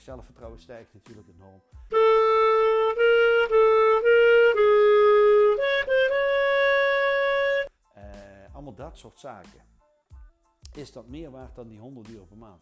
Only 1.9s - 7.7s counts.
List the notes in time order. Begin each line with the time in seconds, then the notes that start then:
1.91 A4
2.96 A#4
3.49 A4
4.01 A#4
4.54 G#4
5.57 C#5
5.87 C5
6.09 C#5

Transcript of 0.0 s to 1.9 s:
Zelfvertrouwen stijgt natuurlijk enorm.